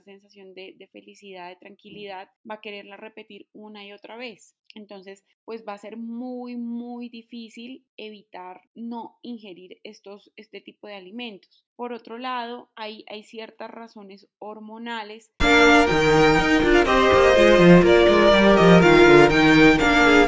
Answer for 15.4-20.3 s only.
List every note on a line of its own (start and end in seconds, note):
15.40 15.87 A#3
15.40 15.87 D4
15.40 16.88 A#4
15.40 15.86 F5
15.86 16.38 D#3
15.86 16.60 D#4
15.86 16.72 G5
16.38 16.62 D#4
16.62 16.85 D4
16.62 16.86 F4
16.72 16.85 F5
16.85 17.09 C4
16.85 17.34 G4
16.85 17.83 C5
16.85 17.82 D#5
17.13 17.36 A#3
17.35 17.58 G#3
17.35 18.33 F4
17.58 17.82 F3
17.82 18.06 A#3
17.82 20.03 A#4
17.82 18.56 D5
18.08 18.32 G#3
18.32 18.56 G3
18.32 18.81 G4
18.56 18.83 F3
18.56 18.81 D#5
18.81 19.06 D#3
18.81 19.29 F4
18.81 19.29 F5
19.06 19.30 D3
19.29 19.78 D#3
19.29 19.78 D#4
19.29 19.78 G5
19.79 20.27 A#3
19.79 20.27 D4
19.79 20.27 F5
20.04 20.27 G#4